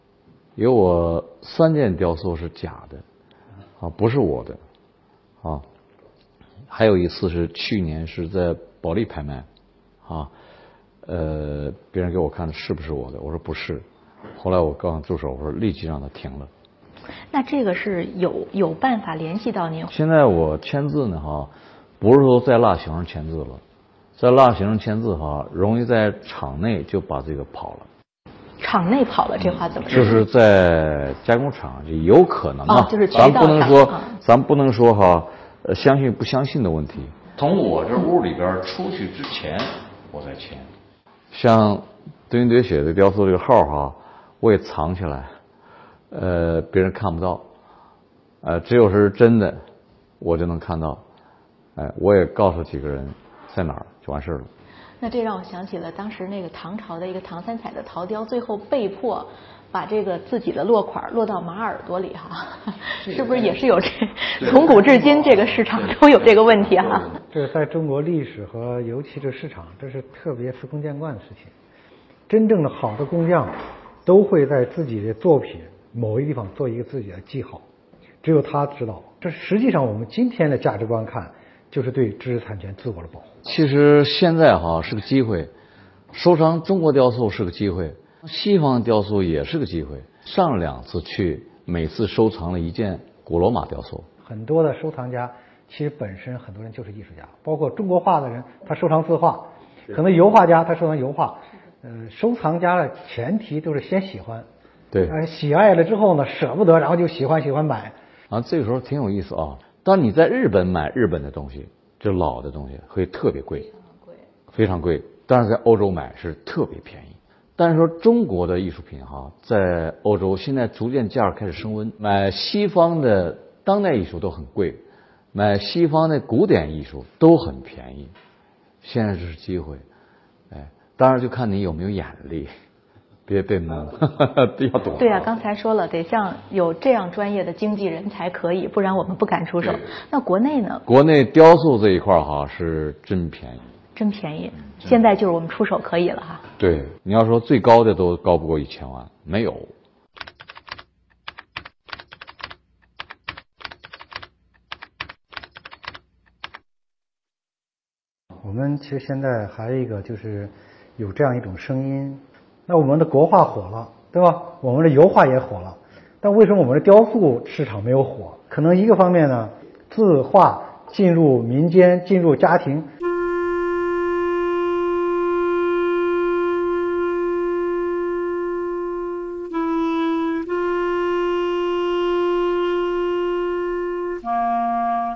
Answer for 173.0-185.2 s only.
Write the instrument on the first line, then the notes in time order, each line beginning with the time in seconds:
clarinet
173.00 F4
179.51 E4
180.46 F4
184.22 A#3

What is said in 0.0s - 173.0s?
有我三件雕塑是假的，啊，不是我的，啊，还有一次是去年是在保利拍卖，啊，呃，别人给我看的是不是我的？我说不是。后来我告诉助手，我说立即让他停了。那这个是有有办法联系到您？现在我签字呢，哈，不是说在蜡形上签字了，在蜡形上签字哈，容易在场内就把这个跑了。场内跑了，这话怎么说？就是在加工厂就有可能啊，就是咱不能说，咱不能说哈，呃，相信不相信的问题。从我这屋里边出去之前，我再签。像堆云堆雪的雕塑这个号哈，我也藏起来。呃，别人看不到，呃，只有是真的，我就能看到。哎，我也告诉几个人在哪儿，就完事了。那这让我想起了当时那个唐朝的一个唐三彩的陶雕，最后被迫把这个自己的落款落到马耳朵里哈，是不是也是有这？从古至今这个市场都有这个问题哈。这在中国历史和尤其这市场，这是特别司空见惯的事情。真正的好的工匠都会在自己的作品。某一地方做一个自己的记号，只有他知道。这实际上我们今天的价值观看，就是对知识产权自我的保护。其实现在哈是个机会，收藏中国雕塑是个机会，西方雕塑也是个机会。上两次去，每次收藏了一件古罗马雕塑。很多的收藏家其实本身很多人就是艺术家，包括中国画的人，他收藏字画；可能油画家他收藏油画。呃，收藏家的前提都是先喜欢。对，喜爱了之后呢，舍不得，然后就喜欢喜欢买。啊，这个时候挺有意思啊。当你在日本买日本的东西，就老的东西会特别贵，贵，非常贵。但是在欧洲买是特别便宜。但是说中国的艺术品哈，在欧洲现在逐渐价开始升温。买西方的当代艺术都很贵，买西方的古典艺术都很便宜。现在这是机会，哎，当然就看你有没有眼力。别被蒙，比较懂。对呀，刚才说了，得像有这样专业的经纪人才可以，不然我们不敢出手。那国内呢？国内雕塑这一块哈是真便宜，真便宜。现在就是我们出手可以了哈。对，你要说最高的都高不过一千万，没有。我们其实现在还有一个就是有这样一种声音。那我们的国画火了，对吧？我们的油画也火了，但为什么我们的雕塑市场没有火？可能一个方面呢，字画进入民间、进入家庭，